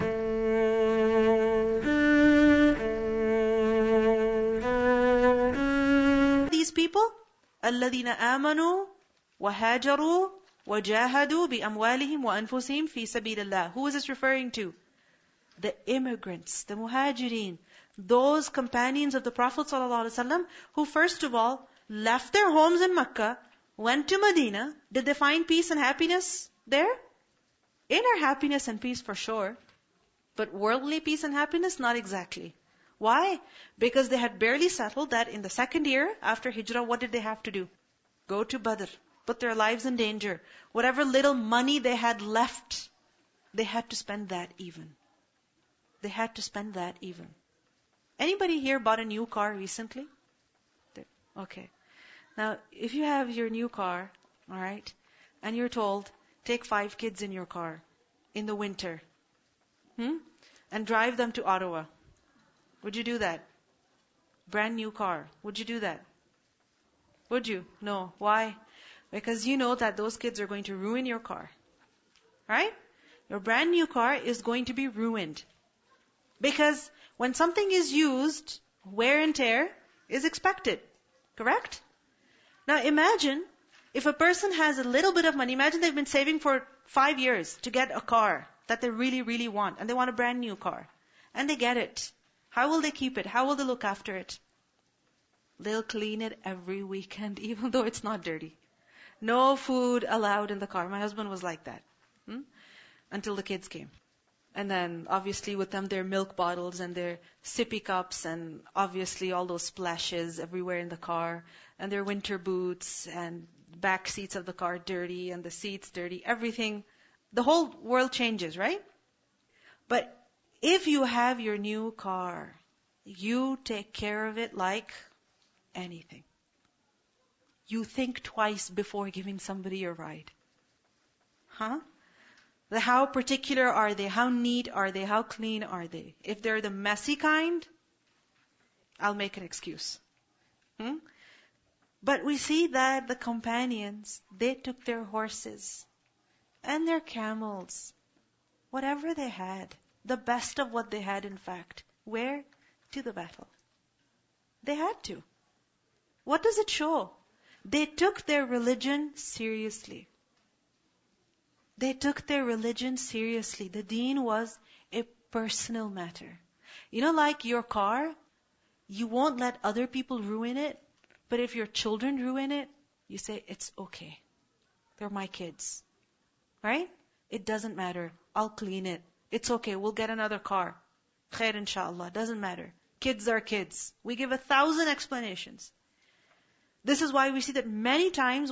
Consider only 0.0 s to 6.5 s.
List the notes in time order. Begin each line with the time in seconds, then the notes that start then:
0.00 A3
1.84 D4
2.78 A3
4.62 B3
5.54 C#4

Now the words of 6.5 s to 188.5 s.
these people? الَّذِينَ آمَنُوا وَهَاجَرُوا وَجَاهَدُوا بِأَمْوَالِهِمْ وَأَنفُسِهِمْ فِي سَبِيلِ اللَّهِ Who is this referring to? The immigrants, the muhajirin, those companions of the Prophet ﷺ who first of all left their homes in Mecca, went to Medina. Did they find peace and happiness there? Inner happiness and peace for sure. But worldly peace and happiness, not exactly. Why? Because they had barely settled that in the second year after Hijrah, what did they have to do? Go to Badr put their lives in danger. Whatever little money they had left, they had to spend that even. They had to spend that even. Anybody here bought a new car recently? Okay. Now, if you have your new car, alright, and you're told, take five kids in your car in the winter, hmm? And drive them to Ottawa. Would you do that? Brand new car. Would you do that? Would you? No. Why? Because you know that those kids are going to ruin your car. Right? Your brand new car is going to be ruined. Because when something is used, wear and tear is expected. Correct? Now imagine if a person has a little bit of money, imagine they've been saving for five years to get a car that they really, really want, and they want a brand new car. And they get it. How will they keep it? How will they look after it? They'll clean it every weekend, even though it's not dirty. No food allowed in the car. My husband was like that. Hmm? Until the kids came. And then obviously with them their milk bottles and their sippy cups and obviously all those splashes everywhere in the car and their winter boots and back seats of the car dirty and the seats dirty, everything. The whole world changes, right? But If you have your new car, you take care of it like anything. You think twice before giving somebody a ride. Huh? How particular are they? How neat are they? How clean are they? If they're the messy kind, I'll make an excuse. Hmm? But we see that the companions, they took their horses and their camels, whatever they had, the best of what they had in fact. Where? To the battle. They had to. What does it show? They took their religion seriously. They took their religion seriously. The deen was a personal matter. You know, like your car, you won't let other people ruin it, but if your children ruin it, you say, it's okay. They're my kids. Right? It doesn't matter. I'll clean it. It's okay. We'll get another car. Khair inshallah. Doesn't matter. Kids are kids. We give a thousand explanations. This is why we see that many times